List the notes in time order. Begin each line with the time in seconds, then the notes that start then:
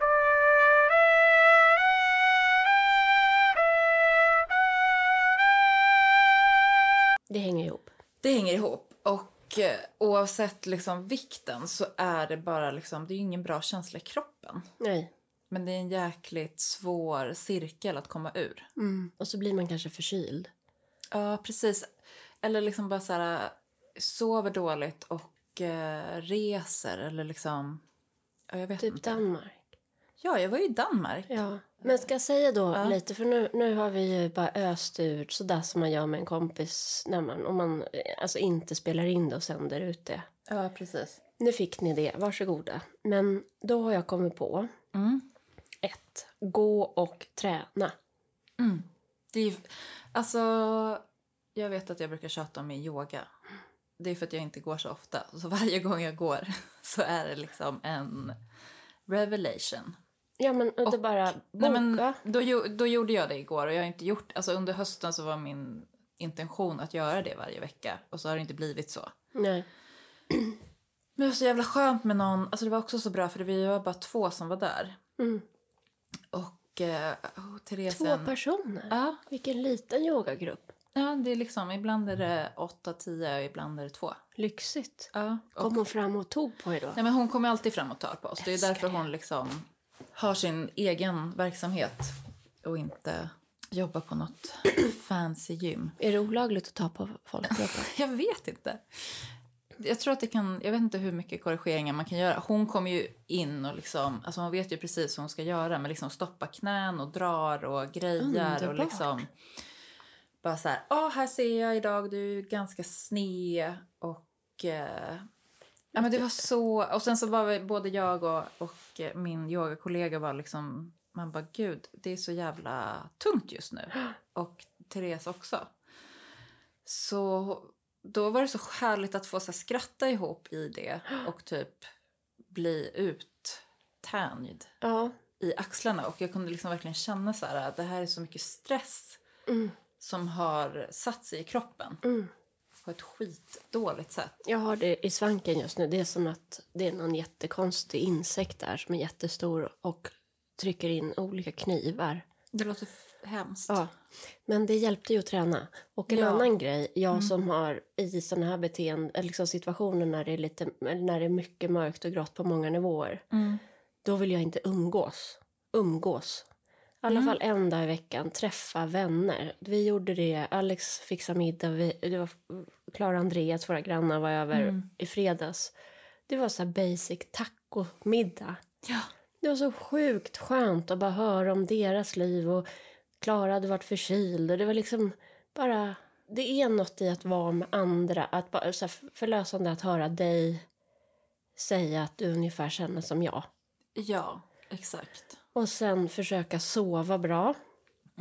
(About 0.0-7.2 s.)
0.00 D5
0.89 E5
1.77 F#5
2.65 G5
3.55 E5
4.49 F#5
5.38 G5